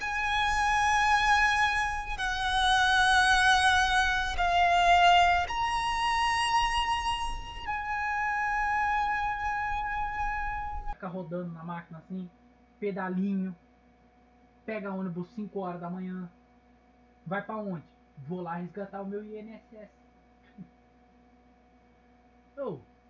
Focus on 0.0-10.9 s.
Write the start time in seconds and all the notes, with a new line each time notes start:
0.00 G#5
2.17 F#5
4.37 F5
5.48 A#5
7.66 G#5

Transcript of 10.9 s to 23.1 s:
Ficar rodando na máquina assim. Pedalinho. Pega ônibus 5 horas da manhã. Vai para onde? Vou lá resgatar o meu INSS. oh,